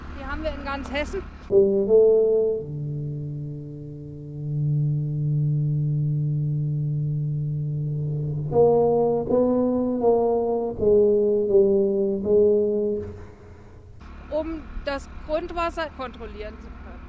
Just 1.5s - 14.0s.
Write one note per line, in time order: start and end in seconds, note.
1.50 1.86 G3
1.86 2.59 A3
2.59 8.51 D3
8.51 9.25 A#3
9.29 10.00 B3
10.00 10.74 A#3
10.79 11.48 G#3
11.48 12.22 G3
12.23 12.97 G#3